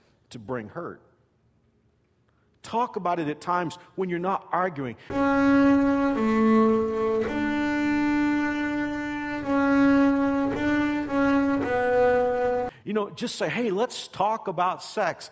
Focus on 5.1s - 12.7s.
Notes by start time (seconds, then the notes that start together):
5.10 C#4
6.15 A3
7.27 D4
9.43 C#4
10.54 D4
11.08 C#4
11.63 B3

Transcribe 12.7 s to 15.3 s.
You know, just say, hey, let's talk about sex.